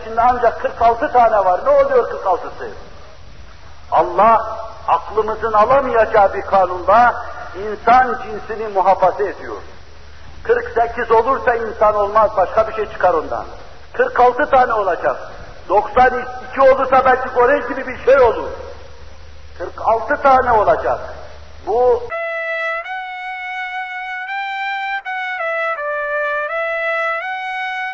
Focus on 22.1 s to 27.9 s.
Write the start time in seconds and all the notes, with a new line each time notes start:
22.10 E5
22.84 F#5
24.27 G5
25.05 F#5
25.39 E5
25.76 D5
26.48 E5
27.21 F#5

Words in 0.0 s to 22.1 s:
içinde ancak 46 tane var. Ne oluyor 46'sı? Allah aklımızın alamayacağı bir kanunda insan cinsini muhafaza ediyor. 48 olursa insan olmaz, başka bir şey çıkar ondan. 46 tane olacak. 92 olursa belki Kore gibi bir şey olur. 46 tane olacak. Bu